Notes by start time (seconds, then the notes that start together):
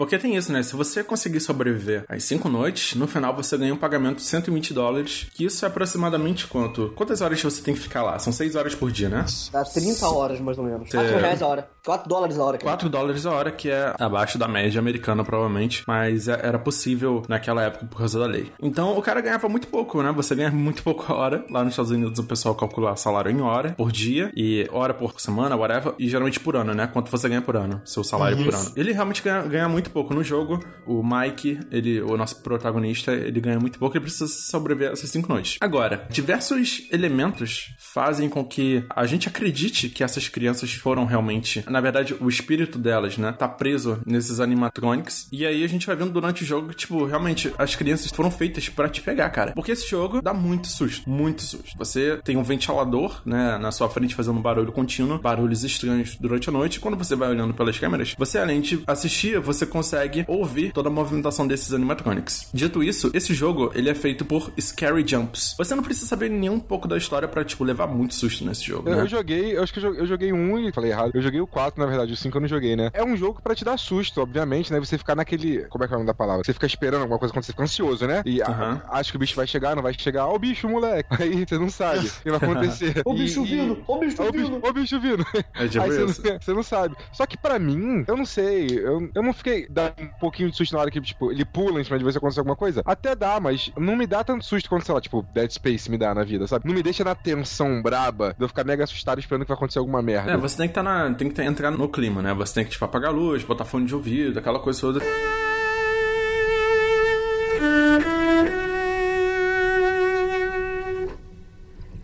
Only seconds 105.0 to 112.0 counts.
105.00 A4
107.58 D4
108.03 E4
108.47 F#4